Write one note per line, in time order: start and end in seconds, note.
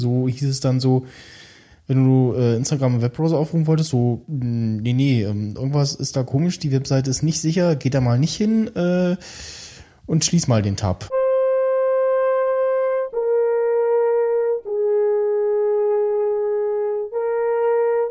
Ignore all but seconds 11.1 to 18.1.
11.10 13.10 C5
13.13 14.63 A#4
14.65 17.11 G#4
17.11 18.10 A#4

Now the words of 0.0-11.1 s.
So hieß es dann so, wenn du äh, Instagram im Webbrowser aufrufen wolltest, so, mh, nee, nee, ähm, irgendwas ist da komisch, die Webseite ist nicht sicher, geht da mal nicht hin äh, und schließ mal den Tab.